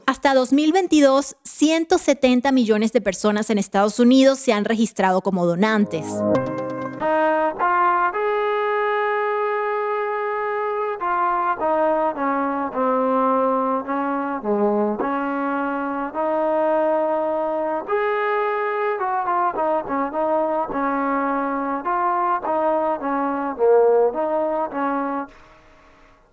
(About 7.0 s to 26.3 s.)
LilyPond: \new Staff \with { instrumentName = "trombone" } { \time 4/4 \tempo 4 = 105 dis'4 f'4 gis'2~ | gis'2. f'4 | dis'4 cis'4 c'2 | cis'4 gis4 cis'2 |
dis'2. gis'4~ | gis'4 fis'8 f'8 dis'8 cis'8 dis'4 | cis'2 f'4 dis'4 | cis'4 ais4 dis'4 cis'4 | }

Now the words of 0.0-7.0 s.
Hasta 2022, 170 millones de personas en Estados Unidos se han registrado como donantes.